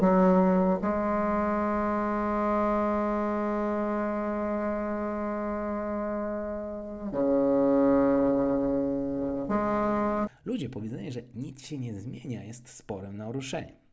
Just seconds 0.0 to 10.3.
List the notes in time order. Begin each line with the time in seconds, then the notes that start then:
0.00 F#3
0.81 G#3
7.12 C#3
9.48 G#3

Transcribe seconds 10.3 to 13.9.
ludzie powiedzenie, że nic się nie zmienia, jest sporym naruszeniem.